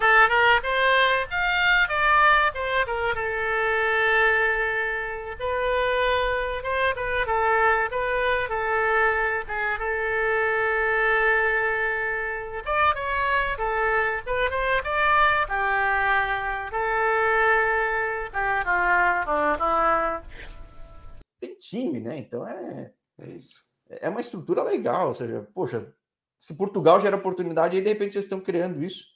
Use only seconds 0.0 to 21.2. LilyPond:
\new Staff \with { instrumentName = "oboe" } { \time 4/4 \tempo 4 = 95 a'8 ais'8 c''4 f''4 d''4 | c''8 ais'8 a'2.~ | a'8 b'2 c''8 b'8 a'8~ | a'8 b'4 a'4. gis'8 a'8~ |
a'1 | d''8 cis''4 a'4 b'8 c''8 d''8~ | d''8 g'2 a'4.~ | a'4 g'8 f'4 d'8 e'4 | }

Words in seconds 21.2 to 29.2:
tem time, né? Então é. É isso. É uma estrutura legal, ou seja, poxa, se Portugal gera oportunidade, aí de repente vocês estão criando isso.